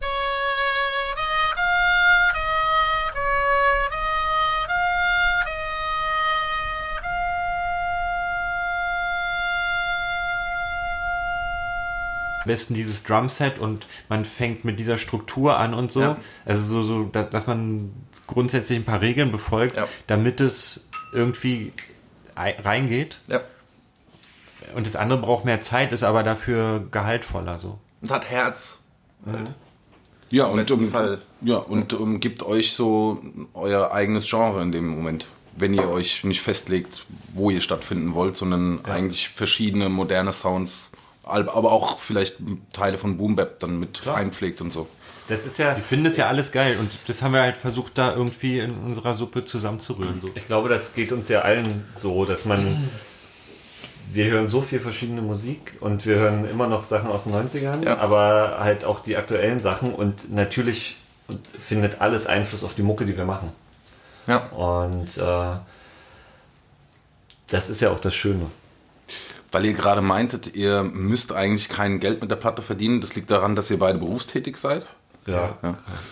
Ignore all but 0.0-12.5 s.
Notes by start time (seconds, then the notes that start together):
0.01 C#5
1.15 D#5
1.56 F5
2.33 D#5
3.14 C#5
3.90 D#5
4.68 F5
5.45 D#5
7.02 F5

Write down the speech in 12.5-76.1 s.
besten dieses Drumset und man fängt mit dieser Struktur an und so. Ja. Also so, so, da- dass man grundsätzlich ein paar Regeln befolgt, Ja. damit es irgendwie ei- reingeht. Und das andere braucht mehr Zeit, ist aber dafür gehaltvoller so. Und hat Herz. Ja, Im und, um, Fall. ja, und um, gibt euch so euer eigenes Genre in dem Moment. Wenn ihr euch nicht festlegt, wo ihr stattfinden wollt, sondern eigentlich verschiedene moderne Sounds, aber auch vielleicht Teile von Boom Bap dann mit einpflegt und so. Das ist ja, Ich finde es ja alles geil und das haben wir halt versucht, da irgendwie in unserer Suppe zusammenzurühren. So. ich glaube, das geht uns ja allen so, dass man wir hören so viel verschiedene Musik und wir hören immer noch Sachen aus den 90ern, Ja. aber halt auch die aktuellen Sachen und natürlich findet alles Einfluss auf die Mucke, die wir machen. Ja. Und äh, das ist ja auch das Schöne. Weil ihr gerade meintet, ihr müsst eigentlich kein Geld mit der Platte verdienen. Das liegt daran, dass ihr beide berufstätig seid. Ja. Ja.